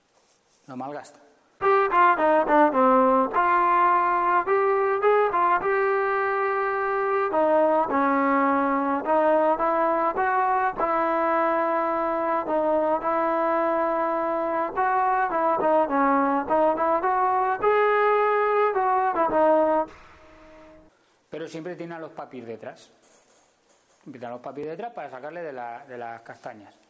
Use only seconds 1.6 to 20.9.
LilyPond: \new Staff \with { instrumentName = "trombone" } { \time 4/4 \tempo 4 = 105 g'8 f'8 dis'8 d'8 c'4 f'4~ | f'4 g'4 gis'8 f'8 g'4~ | g'2 dis'4 cis'4~ | cis'4 dis'4 e'4 fis'4 |
e'2. dis'4 | e'2. fis'4 | e'8 dis'8 cis'4 dis'8 e'8 fis'4 | gis'2 fis'8. e'16 dis'4 | }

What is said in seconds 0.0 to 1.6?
Lo malgasta.